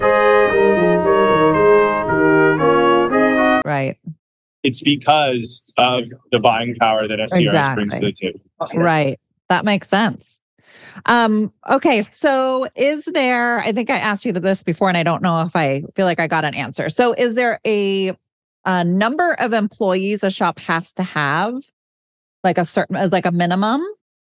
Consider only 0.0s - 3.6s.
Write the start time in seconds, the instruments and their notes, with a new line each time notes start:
0.00 tuba G#3, trombone G#4, horn C5, trumpet D#5
0.49 tuba G3, trombone D#4, horn A#4
0.76 tuba F3, horn G#4
1.02 tuba G3, horn A#4, trumpet C#5
1.30 tuba D#3
1.53 tuba G#3, horn G#4, trumpet C5
2.07 tuba D#3, horn G4, trumpet A#4
2.57 tuba A#3, trombone C#4, horn F4, trumpet C#5
3.09 tuba C4, horn D#4, trombone G#4, trumpet D#5
3.37 trombone F#4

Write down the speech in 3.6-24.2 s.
Right. It's because of the buying power that SCRS brings to the table. Right. That makes sense. Um, okay. So is there, I think I asked you this before and I don't know if I feel like I got an answer. So is there a, a number of employees a shop has to have? Like a certain, as like a minimum?